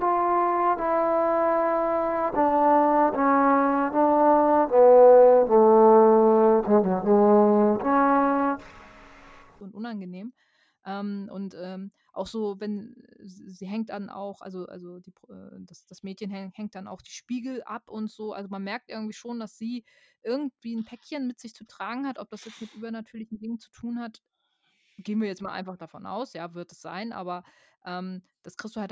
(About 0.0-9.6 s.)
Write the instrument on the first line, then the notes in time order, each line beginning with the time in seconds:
trombone
0.00 F4
0.77 E4
2.35 D4
3.14 C#4
3.91 D4
4.68 B3
5.46 A3
6.66 G#3
6.82 F#3
7.01 G#3
7.80 C#4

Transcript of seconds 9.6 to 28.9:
und unangenehm. Ähm, und, ähm, auch so, wenn s sie hängt dann auch also also die äh, das das Mädchen häng hängt dann auch die Spiegel ab und so. Also, man merkt irgendwie schon, dass sie irgendwie 'n Päckchen mit sich zu tragen hat. Ob das jetzt mit übernatürlichen Dingen zu tun hat, gehen wir jetzt mal einfach davon aus, ja, wird es sein, aber, ähm, das kriegst du halt